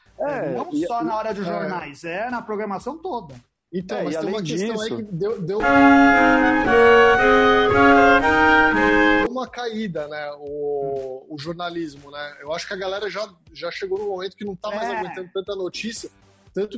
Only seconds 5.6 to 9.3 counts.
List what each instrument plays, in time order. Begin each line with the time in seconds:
5.60 double bass C#4, clarinet C#4 F5, oboe G#4
6.12 double bass C4, clarinet D#4
6.40 clarinet F#5
6.53 clarinet G#5
6.65 double bass A#3, clarinet A#4 F#5, oboe C#5
7.17 double bass C4, clarinet G#4, oboe D#5
7.69 double bass C#4, oboe C#5, clarinet F5
7.95 oboe C5
8.19 double bass D#4, clarinet D#4 G5, oboe A#4
8.72 double bass G#3, oboe C5, clarinet G#5